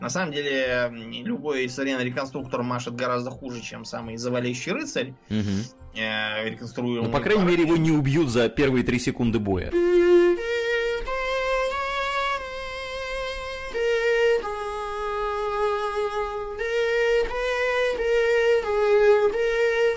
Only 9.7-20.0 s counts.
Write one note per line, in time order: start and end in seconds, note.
9.72 10.37 F4
10.37 11.05 A#4
11.06 11.71 C5
11.71 12.38 C#5
12.38 13.73 C5
13.74 14.41 A#4
14.42 16.59 G#4
16.59 17.26 A#4
17.29 17.96 B4
17.97 18.63 A#4
18.63 19.31 G#4
19.33 19.96 A#4